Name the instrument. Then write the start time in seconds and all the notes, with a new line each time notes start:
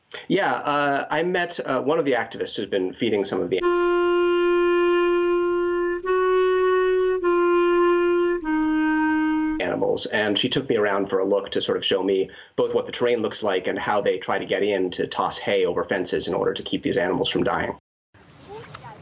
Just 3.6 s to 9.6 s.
clarinet
3.61 F4
6.03 F#4
7.19 F4
8.40 D#4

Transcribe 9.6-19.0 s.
animals, and she took me around for a look to sort of show me both what the terrain looks like and how they try to get in to toss hay over fences in order to keep these animals from dying.